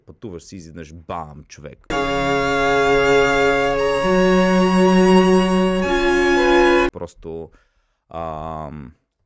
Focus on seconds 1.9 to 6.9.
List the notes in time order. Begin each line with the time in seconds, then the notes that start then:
1.90 C#3 G#4 C#5 F5
3.78 A#5
4.02 F#3 F#4
5.82 C#4 F4 G#5
6.36 B4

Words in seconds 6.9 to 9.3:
Просто а,